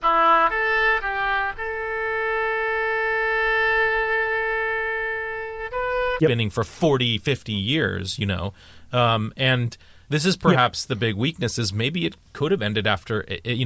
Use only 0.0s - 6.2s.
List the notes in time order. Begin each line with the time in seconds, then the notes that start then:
0.02 E4
0.50 A4
1.01 G4
1.57 A4
5.71 B4